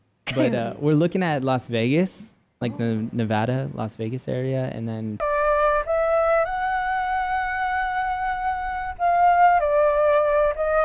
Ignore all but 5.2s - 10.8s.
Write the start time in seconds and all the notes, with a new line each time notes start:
5.20 D5
5.86 E5
6.44 F#5
8.98 F5
9.59 D5
10.55 D#5